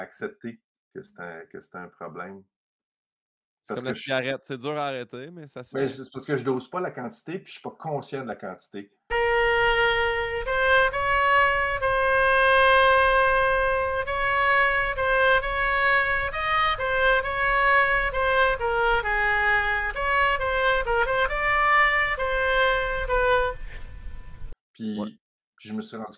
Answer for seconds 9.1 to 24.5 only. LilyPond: \new Staff \with { instrumentName = "oboe" } { \time 4/4 \tempo 4 = 133 ais'2. c''4 | cis''2 c''2~ | c''2. cis''4~ | cis''4 c''4 cis''2 |
dis''4 c''4 cis''2 | c''4 ais'4 gis'2 | cis''4 c''4 ais'8 c''8 d''4~ | d''4 c''2 b'4 | }